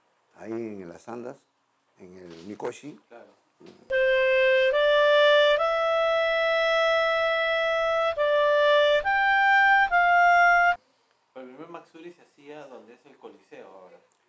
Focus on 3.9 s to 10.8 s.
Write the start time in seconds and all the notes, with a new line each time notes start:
3.90 C5
4.72 D5
5.58 E5
8.16 D5
9.03 G5
9.89 F5